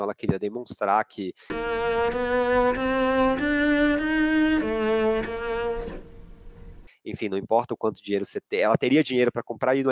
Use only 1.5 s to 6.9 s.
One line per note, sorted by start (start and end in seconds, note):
1.50 2.12 A#3
2.12 2.74 B3
2.75 3.38 C4
3.39 3.98 D4
3.98 4.61 D#4
4.61 5.23 A3
5.24 5.87 A#3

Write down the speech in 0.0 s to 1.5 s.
ela queria demonstrar que,